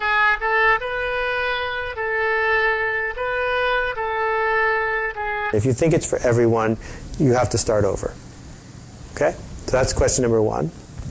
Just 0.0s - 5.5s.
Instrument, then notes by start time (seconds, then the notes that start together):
oboe
0.00 G#4
0.40 A4
0.80 B4
1.96 A4
3.16 B4
3.95 A4
5.15 G#4